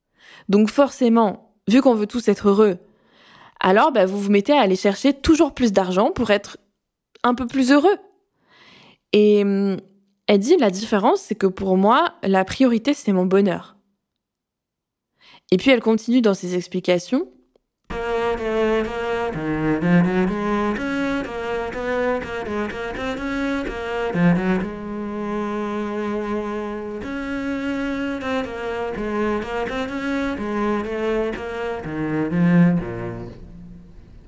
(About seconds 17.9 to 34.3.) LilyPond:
\new Staff \with { instrumentName = "cello" } { \time 4/4 \tempo 4 = 125 ais4 a4 ais4 dis4 | f8 fis8 gis4 cis'4 ais4 | b4 ais8 gis8 ais8 c'8 cis'4 | ais4 f8 fis8 gis2~ |
gis2. cis'4~ | cis'4. c'8 ais4 gis4 | ais8 c'8 cis'4 gis4 a4 | ais4 dis4 f4 ais,4 | }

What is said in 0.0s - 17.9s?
Donc forcément, vu qu'on veut tous être heureux, alors bah, vous vous mettez à aller chercher toujours plus d'argent pour être un peu plus heureux. Et hum, elle dit la différence, c'est que pour moi, la priorité, c'est mon bonheur. Et puis elle continue dans ses explications,